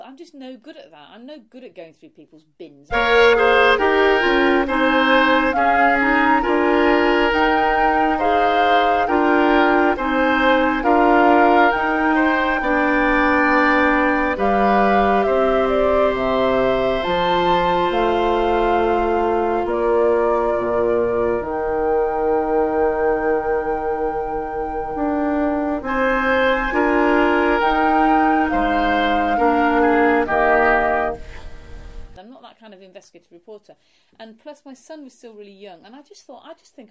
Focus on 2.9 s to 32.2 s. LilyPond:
<<
  \new Staff \with { instrumentName = "flute" } { \time 4/4 \tempo 4 = 68 f''4 g''4 gis''4 f''8 ais''8 | gis''4 g''4 f''4 g''4 | gis''4 f''4 g''2~ | g''4 f''4 e''8 d''8 e''4 |
a''4 f''2 d''4~ | d''4 g''2.~ | g''2 gis''2 | g''4 f''2 dis''4 | }
  \new Staff \with { instrumentName = "oboe" } { \time 4/4 cis''8 c''8 ais'4 c''4 gis'4 | ais'2 c''4 ais'4 | c''4 ais'4. c''8 d''4~ | d''4 b'4 c''2~ |
c''2. ais'4~ | ais'1~ | ais'2 c''4 ais'4~ | ais'4 c''4 ais'8 gis'8 g'4 | }
  \new Staff \with { instrumentName = "clarinet" } { \time 4/4 ais'8 gis'8 g'8 f'8 dis'4 cis'8 dis'8 | f'4 dis'4 gis'4 f'4 | dis'4 f'4 dis'4 d'4~ | d'4 g'2. |
f'1~ | f'4 dis'2.~ | dis'2. f'4 | dis'2 d'4 ais4 | }
  \new Staff \with { instrumentName = "bassoon" } { \time 4/4 ais4 dis'8 cis'8 c'4 cis'4 | d'4 dis'2 d'4 | c'4 d'4 dis'4 b4~ | b4 g4 c'4 c4 |
f4 a2 ais4 | ais,4 dis2.~ | dis4 d'4 c'4 d'4 | dis'4 gis4 ais4 dis4 | }
>>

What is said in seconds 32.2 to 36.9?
I'm not that kind of investigative reporter. And plus, my son was still really young, and I just thought, I just think